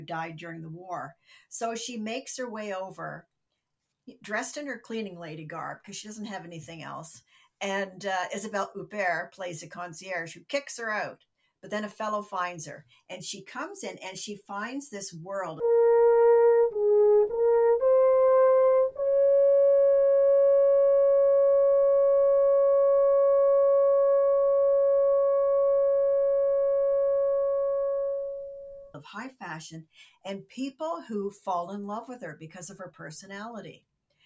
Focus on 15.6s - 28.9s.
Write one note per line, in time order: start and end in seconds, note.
15.60 16.71 A#4
16.71 17.27 G#4
17.29 17.80 A#4
17.80 18.91 C5
18.95 28.94 C#5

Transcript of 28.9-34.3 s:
of high fashion and people who fall in love with her because of her personality.